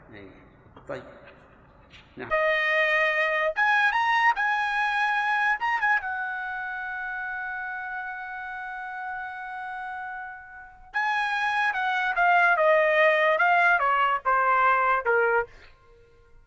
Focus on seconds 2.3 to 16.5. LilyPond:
\new Staff \with { instrumentName = "trumpet" } { \time 4/4 \tempo 4 = 146 dis''2. gis''4 | ais''4 gis''2. | ais''8 gis''8 fis''2.~ | fis''1~ |
fis''1~ | fis''4 gis''2 fis''4 | f''4 dis''2 f''4 | cis''4 c''2 ais'4 | }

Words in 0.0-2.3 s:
أي طيب. نحن